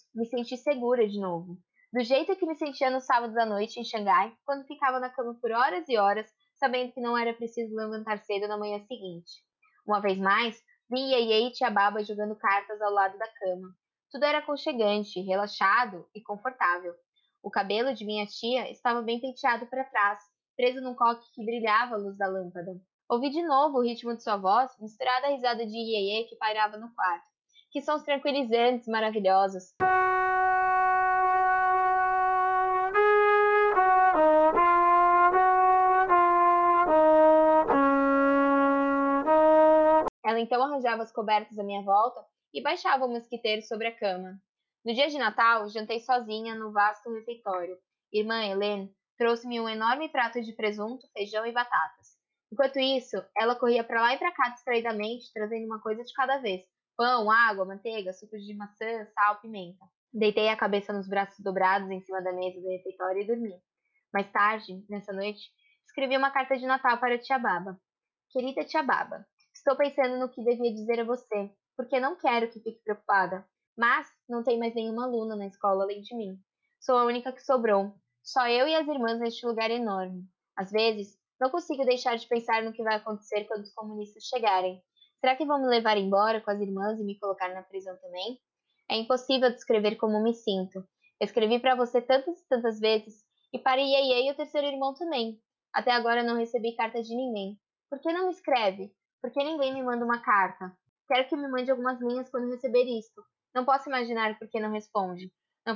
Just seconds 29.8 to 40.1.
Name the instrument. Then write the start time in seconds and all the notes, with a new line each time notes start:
trombone
29.80 F#4
32.94 G#4
33.75 F#4
34.14 D#4
34.55 F4
35.32 F#4
36.08 F4
36.87 D#4
37.71 C#4
39.25 D#4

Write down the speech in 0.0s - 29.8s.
me senti segura de novo. Do jeito que me sentia no sábado à noite em Xangai, quando ficava na cama por horas e horas, sabendo que não era preciso levantar cedo na manhã seguinte. Uma vez mais, vi Yeye e Tia Baba jogando cartas ao lado da cama. Tudo era aconchegante, relaxado e confortável. O cabelo de minha tia estava bem penteado para trás, preso num coque que brilhava à luz da lâmpada. Ouvi de novo o ritmo de sua voz, misturada à risada de Iê que pairava no quarto. Que sons tranquilizantes, maravilhosos.